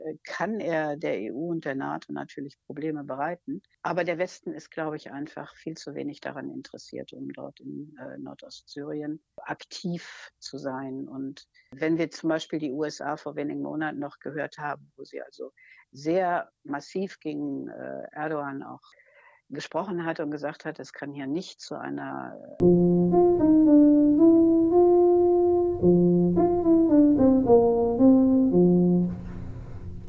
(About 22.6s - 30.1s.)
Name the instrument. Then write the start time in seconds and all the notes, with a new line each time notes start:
tuba
22.60 F3
23.11 F4
23.39 D#4
23.65 D4
24.17 E4
24.71 F4
25.81 F3
26.36 F4
26.63 E4
26.89 D4
27.17 C4
27.46 A#3
27.98 C4
28.51 F3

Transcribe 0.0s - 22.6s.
kann er der EU und der NATO natürlich Probleme bereiten. Aber der Westen ist, glaube ich, einfach viel zu wenig daran interessiert, um dort in äh, Nordostsyrien aktiv zu sein. Und wenn wir zum Beispiel die USA vor wenigen Monaten noch gehört haben, wo sie also sehr massiv gegen äh, Erdogan auch gesprochen hat und gesagt hat, es kann hier nicht zu einer